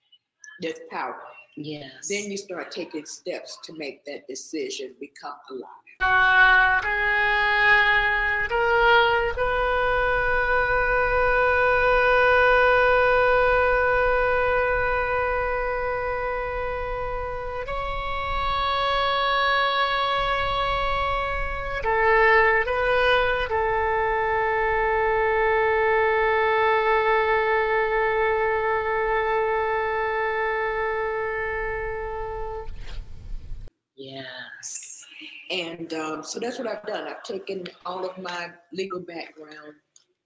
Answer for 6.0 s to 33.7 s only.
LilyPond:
\new Staff \with { instrumentName = "oboe" } { \time 4/4 \tempo 4 = 72 fis'4 gis'2 ais'4 | b'1~ | b'1~ | b'2 cis''2~ |
cis''2. a'4 | b'4 a'2.~ | a'1~ | a'1 | }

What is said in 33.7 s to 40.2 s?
Yes. And um, so that's what I've done. I've taken all of my legal background,